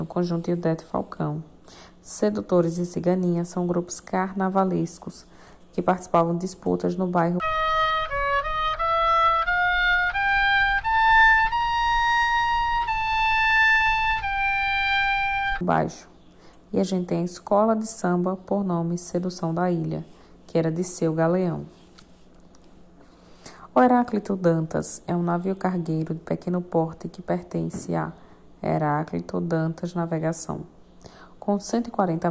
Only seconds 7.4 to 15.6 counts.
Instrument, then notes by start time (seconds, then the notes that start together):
oboe
7.40 D#5
8.09 C#5
8.43 D#5
8.78 E5
9.45 F5
10.13 G5
10.83 A5
11.51 A#5
12.86 A5
14.22 G5